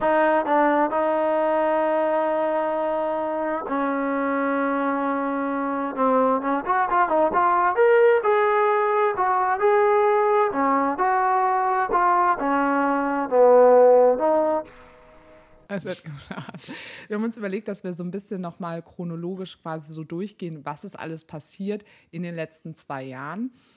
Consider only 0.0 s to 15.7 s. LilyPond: \new Staff \with { instrumentName = "trombone" } { \time 4/4 \tempo 4 = 131 dis'4 d'4 dis'2~ | dis'1 | cis'1~ | cis'4 c'4 cis'8 fis'8 f'8 dis'8 |
f'4 ais'4 gis'2 | fis'4 gis'2 cis'4 | fis'2 f'4 cis'4~ | cis'4 b2 dis'4 | }